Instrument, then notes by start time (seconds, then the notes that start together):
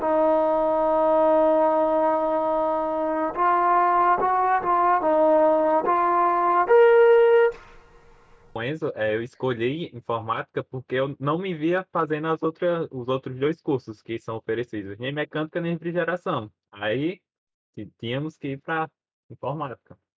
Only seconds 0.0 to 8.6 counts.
trombone
0.00 D#4
3.34 F4
4.20 F#4
4.62 F4
5.01 D#4
5.85 F4
6.67 A#4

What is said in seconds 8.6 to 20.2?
o Enzo, é, eu escolhi informática porque eu não me via fazendo as outras, os outros dois cursos que são oferecidos, nem mecânica nem refrigeração. Aí t- tínhamos que ir para informática.